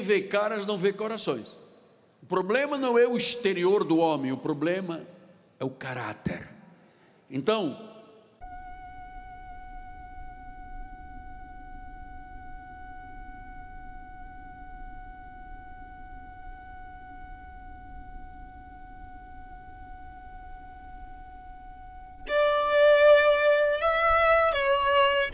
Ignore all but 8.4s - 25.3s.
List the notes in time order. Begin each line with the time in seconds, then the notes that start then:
8.41 F#5
22.28 D5
23.81 E5
24.52 C#5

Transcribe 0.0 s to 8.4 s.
vê caras não vê corações. O problema não é o exterior do homem, o problema é o caráter. Então,